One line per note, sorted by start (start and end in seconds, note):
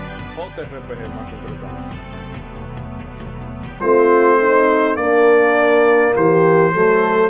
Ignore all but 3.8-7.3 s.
3.80 4.96 A3
3.80 4.98 C4
3.80 4.39 F4
3.80 4.96 C5
4.40 4.97 D#4
4.96 6.13 A#3
4.96 6.72 A#3
4.96 6.15 D4
4.96 6.14 D5
6.15 6.74 E3
6.15 6.72 G4
6.15 7.29 C5
6.72 7.29 F#3
6.72 7.29 A3
6.72 7.29 A4